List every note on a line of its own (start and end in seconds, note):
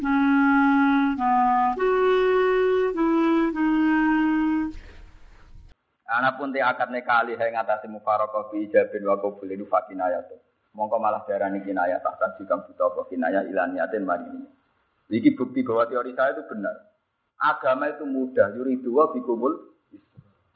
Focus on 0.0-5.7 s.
0.00 1.17 C#4
1.17 1.75 B3
1.76 2.93 F#4
2.93 3.52 E4
3.52 4.70 D#4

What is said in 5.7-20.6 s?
Anak pun ti akad nekali hai ngatasi mufarokoh bi ijabin wa qabul itu fakinayatun. Mongko malah darani kinayah tak jika buta apa kinayah ilaniatin mari ini. Iki bukti bahwa teori saya itu benar. Agama itu mudah, yuridu wa bikumul